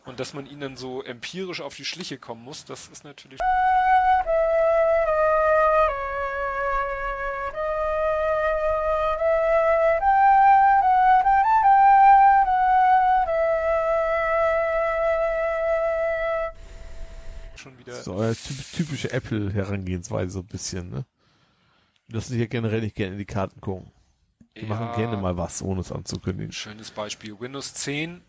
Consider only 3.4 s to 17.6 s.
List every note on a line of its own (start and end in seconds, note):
3.40 4.22 F#5
4.25 5.05 E5
5.05 5.87 D#5
5.87 7.52 C#5
7.52 9.17 D#5
9.17 9.99 E5
10.00 10.81 G5
10.81 11.22 F#5
11.23 11.43 G5
11.43 11.62 A5
11.62 12.44 G5
12.44 13.25 F#5
13.25 16.54 E5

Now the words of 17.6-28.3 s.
schon wieder. So euer typ- typische Apple-Herangehensweise so ein bisschen, ne? Das sind ja generell nicht gerne in die Karten gucken. Die Ja. machen gerne mal was, ohne es anzukündigen. Schönes Beispiel. Windows 10.